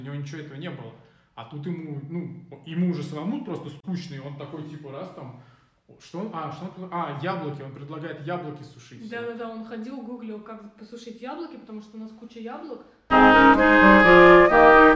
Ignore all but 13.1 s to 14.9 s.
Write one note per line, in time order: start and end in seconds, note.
13.10 13.54 G#2
13.10 13.33 C4
13.10 13.56 D#4
13.10 13.32 G#4
13.32 13.56 C#4
13.32 13.55 A#4
13.54 13.77 G#3
13.54 14.04 D#4
13.54 14.49 G#4
13.54 14.03 C5
13.81 14.03 G3
14.03 14.50 F3
14.03 14.50 F4
14.03 14.47 D5
14.47 14.95 D#3
14.47 14.73 A#3
14.47 14.95 G4
14.47 14.93 D#5
14.73 14.95 D#4